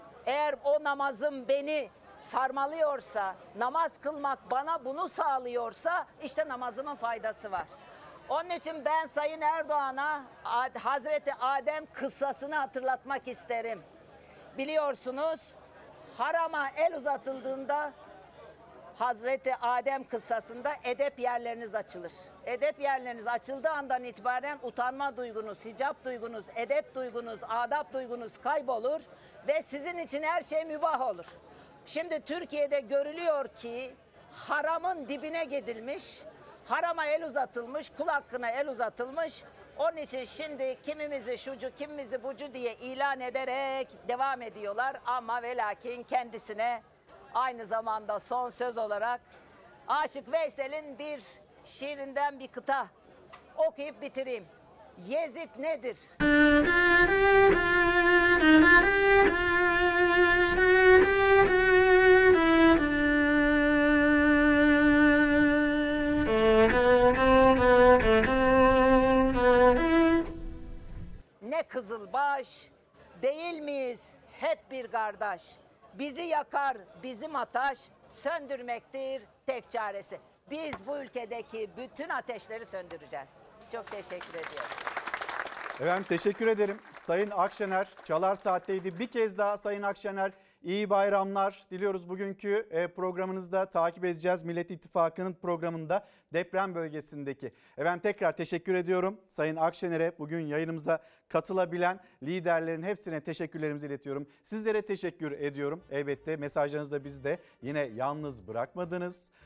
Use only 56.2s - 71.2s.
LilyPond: \new Staff \with { instrumentName = "cello" } { \time 4/4 \tempo 4 = 137 d'4 f'4 g'4 f'4~ | f'4 dis'8 f'8 g'4 f'4~ | f'2 fis'4 g'4 | fis'2 e'4 d'4~ |
d'1~ | d'2. a4 | b4 c'4 b4 a8 c'8~ | c'2 b4 e'4 | }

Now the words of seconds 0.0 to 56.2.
eğer o namazım beni sarmalıyorsa, namaz kılmak bana bunu sağlıyorsa işte namazımın faydası var. Onun için ben Sayın Erdoğan'a Hazreti Adem kıssasını hatırlatmak isterim. Biliyorsunuz harama el uzatıldığında Hazreti Adem kıssasında edep yerleriniz açılır. Edep yerleriniz açıldığı andan itibaren utanma duygunuz, hicap duygunuz, edep duygunuz, adap duygunuz kaybolur ve sizin için her şey mübah olur. Şimdi Türkiye'de görülüyor ki haramın dibine gidilmiş, harama el uzatılmış, kul hakkına el uzatılmış. Onun için şimdi kimimizi şucu, kimimizi bucu diye ilan ederek devam ediyorlar ama ve lakin kendisine aynı zamanda son söz olarak Aşık Veysel'in bir şiirinden bir kıta okuyup bitireyim. Yezid nedir?